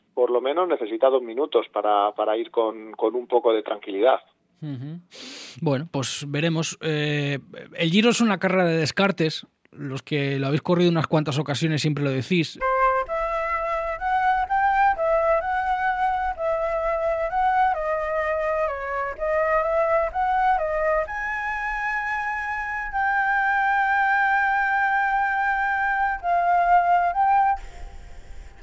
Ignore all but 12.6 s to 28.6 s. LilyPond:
\new Staff \with { instrumentName = "flute" } { \time 4/4 \tempo 4 = 128 c''4 e''2 fis''4 | g''4 e''4 fis''2 | e''2 fis''4 dis''4~ | dis''4 cis''4 dis''4 e''4 |
fis''4 dis''4 gis''2~ | gis''2 g''2~ | g''1~ | g''4 f''2 g''4 | }